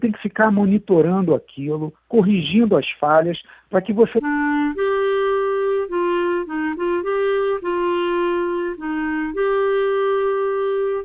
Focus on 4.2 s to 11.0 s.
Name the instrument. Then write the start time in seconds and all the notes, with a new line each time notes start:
clarinet
4.20 D4
4.75 G4
5.88 F4
6.45 D#4
6.76 F4
7.03 G4
7.61 F4
8.77 D#4
9.33 G4